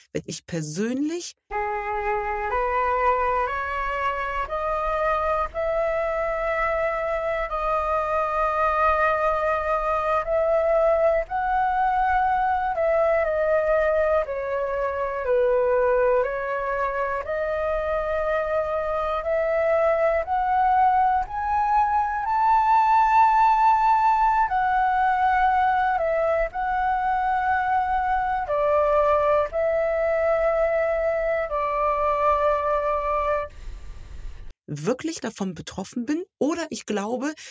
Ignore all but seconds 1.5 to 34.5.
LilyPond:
\new Staff \with { instrumentName = "flute" } { \time 4/4 \tempo 4 = 60 gis'4 b'4 cis''4 dis''4 | e''2 dis''2~ | dis''8. e''4 fis''4. e''8 dis''16~ | dis''8. cis''4 b'4 cis''4 dis''16~ |
dis''4.~ dis''16 e''4 fis''4 gis''16~ | gis''8. a''2~ a''16 fis''4~ | fis''8 e''8 fis''2 d''4 | e''2 d''2 | }